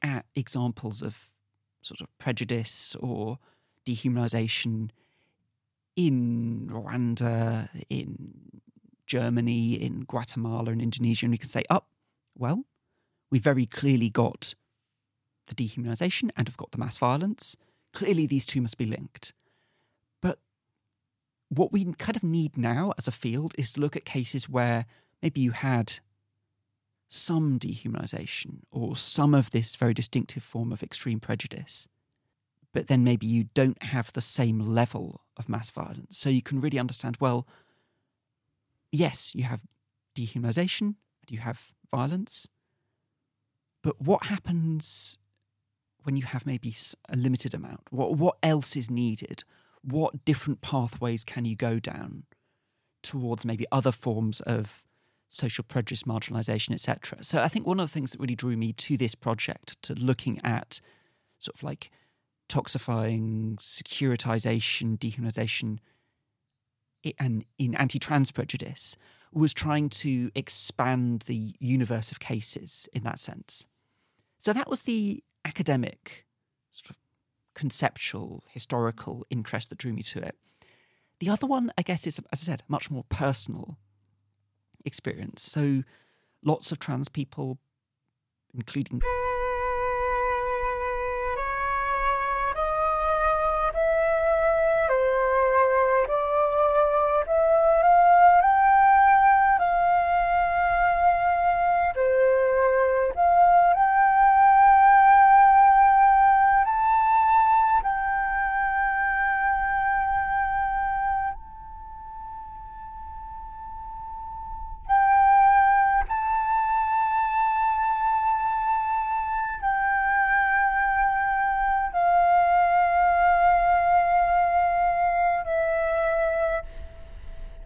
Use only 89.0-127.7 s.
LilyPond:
\new Staff \with { instrumentName = "flute" } { \time 4/4 \tempo 4 = 51 b'2 cis''4 dis''4 | e''4 c''4 d''4 e''8 f''8 | g''4 f''2 c''4 | f''8 g''2~ g''8 a''4 |
g''2. a''4~ | a''2 g''4 a''4~ | a''2 g''2 | f''2. e''4 | }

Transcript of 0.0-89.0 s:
at examples of sort of prejudice or dehumanization in Rwanda, in Germany, in Guatemala, and Indonesia, and we can say, oh, well, we very clearly got the dehumanization and have got the mass violence. Clearly, these two must be linked But what we kind of need now as a field is to look at cases where maybe you had some dehumanization or some of this very distinctive form of extreme prejudice, but then maybe you don't have the same level of mass violence. So you can really understand well, yes, you have dehumanization, you have violence, but what happens when you have maybe a limited amount? What, what else is needed? what different pathways can you go down towards maybe other forms of social prejudice, marginalisation, etc. So I think one of the things that really drew me to this project, to looking at sort of like toxifying, securitization, dehumanization, and in anti-trans prejudice, was trying to expand the universe of cases in that sense. So that was the academic sort of conceptual, historical interest that drew me to it. The other one, I guess, is, as I said, much more personal experience. So lots of trans people, including